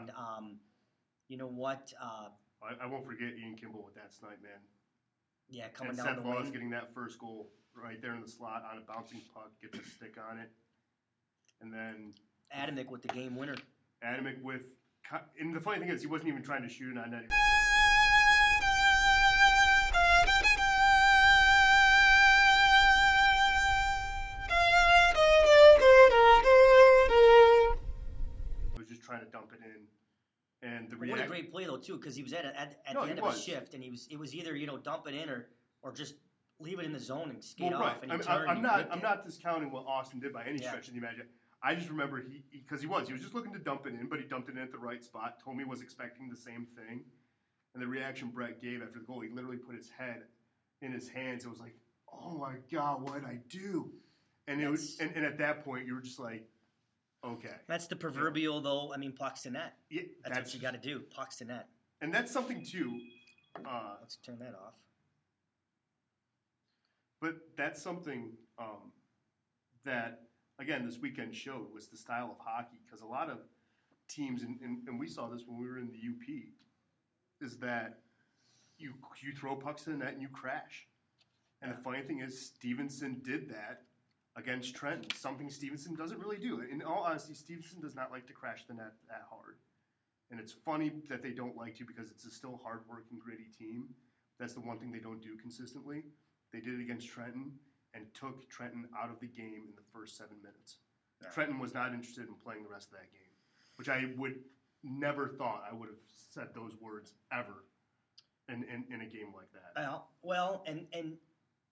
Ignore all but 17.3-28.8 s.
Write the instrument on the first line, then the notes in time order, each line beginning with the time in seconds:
violin
17.30 G#5
18.60 G5
19.93 F5
20.26 G5
20.43 G#5
20.57 G5
24.49 F5
25.14 D#5
25.45 D5
25.80 C5
26.10 A#4
26.43 C5
27.08 A#4